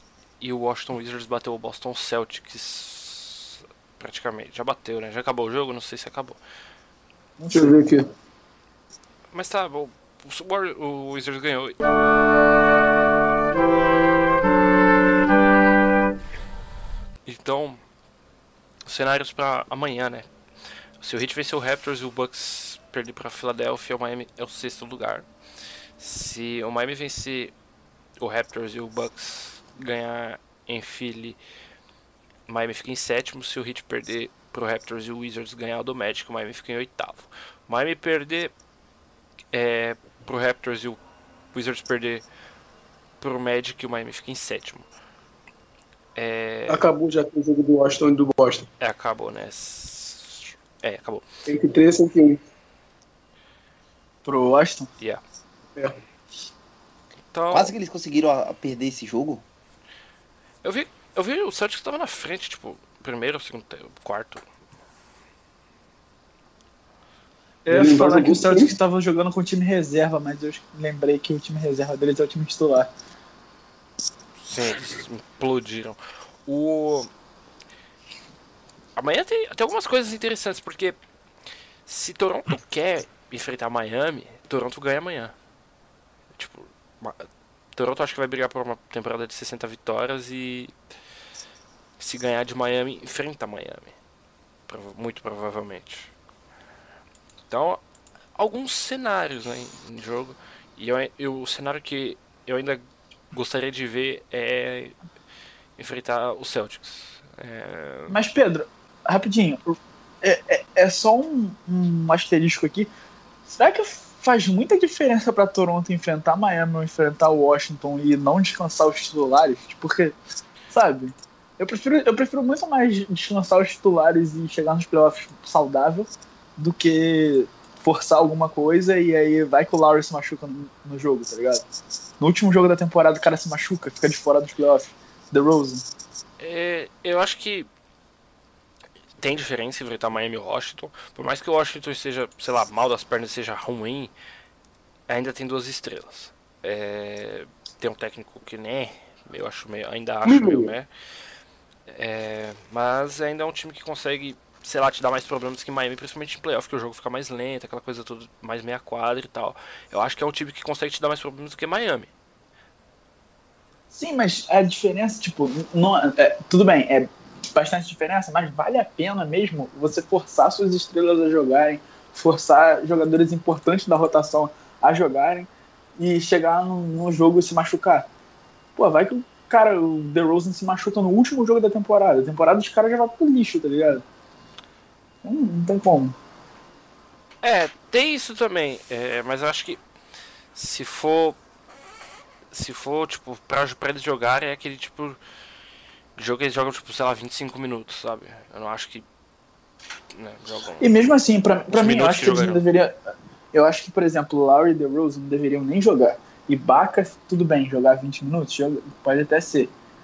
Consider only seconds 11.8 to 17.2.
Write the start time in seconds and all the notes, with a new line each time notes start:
11.80 D3 A3 F#4 D5
13.52 E3 E4 G4 C5
14.42 F#3 D4 A4
15.27 G3 G4 B4